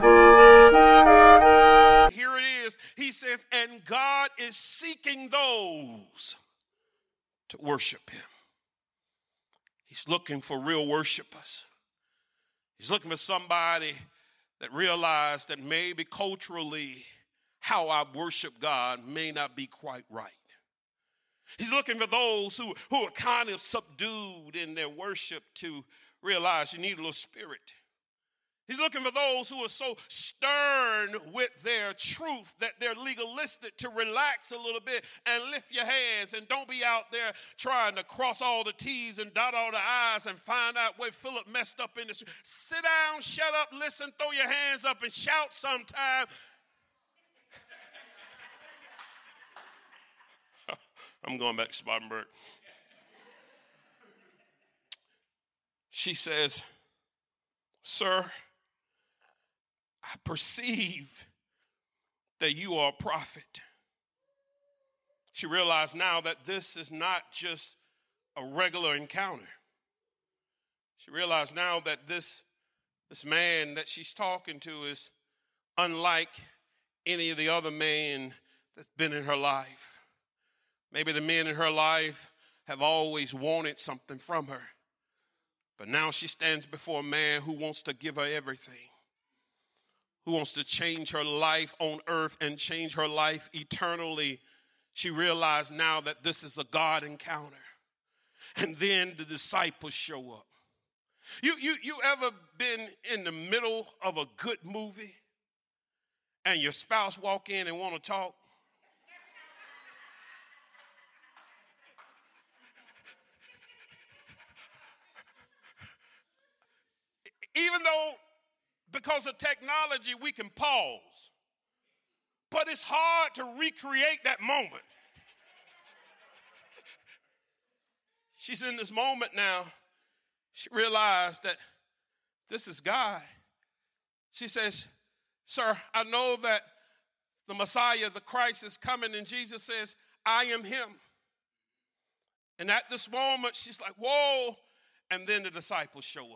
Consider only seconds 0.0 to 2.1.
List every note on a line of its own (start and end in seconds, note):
0.00 0.70 A#3
0.00 0.34 F4
0.00 0.71 D5
0.00 0.70 G#5
0.34 1.04 A#4
0.70 2.09 D#4
0.70 1.05 D#5
0.70 1.05 G5
1.05 1.39 G#4
1.05 1.39 D5
1.05 1.40 F5
1.39 2.09 A#4
1.39 2.09 D#5
1.39 2.09 G5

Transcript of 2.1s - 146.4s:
here it is. He says, and God is seeking those to worship him. He's looking for real worshipers. He's looking for somebody that realized that maybe culturally how I worship God may not be quite right. He's looking for those who, who are kind of subdued in their worship to realize you need a little spirit. He's looking for those who are so stern with their truth that they're legalistic to relax a little bit and lift your hands and don't be out there trying to cross all the T's and dot all the I's and find out where Philip messed up in this. Sit down, shut up, listen, throw your hands up and shout sometime I'm going back to Spartanburg. She says, Sir, I perceive that you are a prophet. She realized now that this is not just a regular encounter. She realized now that this, this man that she's talking to is unlike any of the other men that's been in her life. Maybe the men in her life have always wanted something from her. But now she stands before a man who wants to give her everything, who wants to change her life on earth and change her life eternally. She realized now that this is a God encounter. And then the disciples show up. You, you, you ever been in the middle of a good movie and your spouse walk in and want to talk? Even though, because of technology, we can pause, but it's hard to recreate that moment. She's in this moment now. She realized that this is God. She says, Sir, I know that the Messiah, the Christ, is coming, and Jesus says, I am Him. And at this moment, she's like, Whoa. And then the disciples show